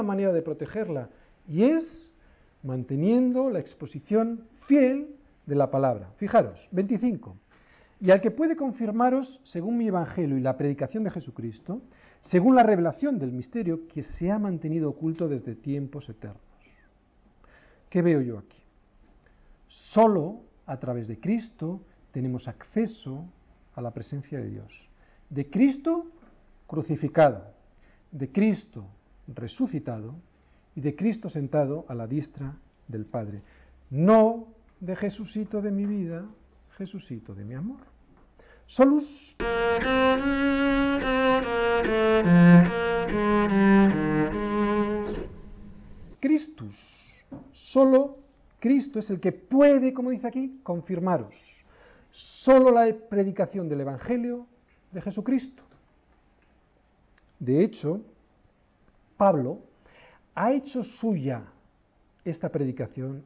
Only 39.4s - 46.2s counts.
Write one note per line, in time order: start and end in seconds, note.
39.40 39.81 A#3
39.83 40.18 C4
40.18 41.01 C#4
41.02 41.42 C4
41.42 41.84 A#3
41.86 42.24 A3
42.24 42.65 F3
42.66 43.07 A#3
43.11 43.49 G#3
43.49 43.90 G3
43.92 44.31 D#3
44.31 45.13 G#3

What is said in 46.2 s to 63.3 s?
Christus. Solo Cristo es el que puede, como dice aquí, confirmaros. Solo la predicación del Evangelio de Jesucristo. De hecho, Pablo ha hecho suya esta predicación,